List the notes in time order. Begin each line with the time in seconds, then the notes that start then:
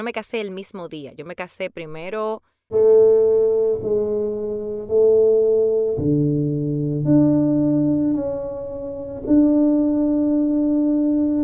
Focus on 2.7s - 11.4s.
2.70 A3
3.82 G#3
4.88 A3
5.98 D3
7.04 D4
8.13 C#4
9.27 D4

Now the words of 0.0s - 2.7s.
me casé el mismo día. Yo me casé primero